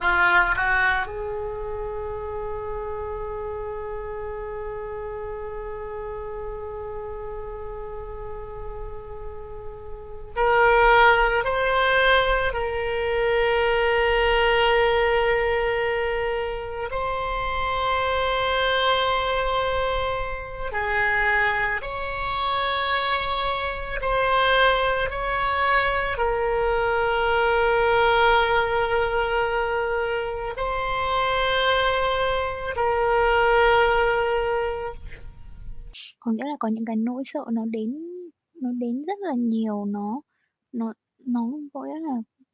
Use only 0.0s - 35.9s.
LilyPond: \new Staff \with { instrumentName = "oboe" } { \time 4/4 \tempo 4 = 55 f'8 fis'8 gis'2.~ | gis'1~ | gis'4. ais'4 c''4 ais'8~ | ais'2.~ ais'8 c''8~ |
c''2. gis'4 | cis''2 c''4 cis''4 | ais'1 | c''2 ais'2 | }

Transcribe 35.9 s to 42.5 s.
Có nghĩa là có những cái nỗi sợ nó đến nó đến rất là nhiều, nó nó nó có nghĩa là